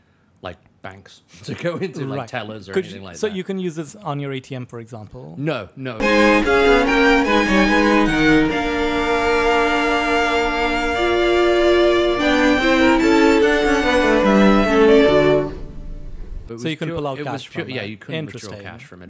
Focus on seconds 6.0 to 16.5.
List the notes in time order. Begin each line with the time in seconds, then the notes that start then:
6.00 G#3 D#4 C5 G#5
6.44 C#4 G#4 F5
6.66 B3
6.85 A#3 A#4 G5
7.24 G#3 D#4 B4 G#5
7.46 G3 C#5
7.68 G#3 B4
8.05 D#3 A#4 F#5
8.49 A#3 D4 F5
10.94 F4 D5
12.17 B3 D4 G5
12.58 C4 E4 C5
12.80 A#4
12.99 C#4 A4 A5
13.42 D4 F#5
13.65 C#4
13.83 B3 B4
14.02 A3
14.23 G3 E5
14.64 A3 C#4 A4
14.87 D5
15.07 D3 F#4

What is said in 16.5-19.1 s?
It was So you can pure- pull out cash pure- from Yeah, it. you couldn't withdraw cash from it.